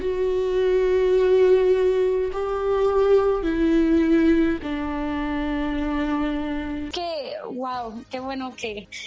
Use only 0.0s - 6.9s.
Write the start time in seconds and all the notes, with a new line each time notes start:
0.00 F#4
2.32 G4
3.42 E4
4.62 D4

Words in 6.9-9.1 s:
que, wow, qué bueno que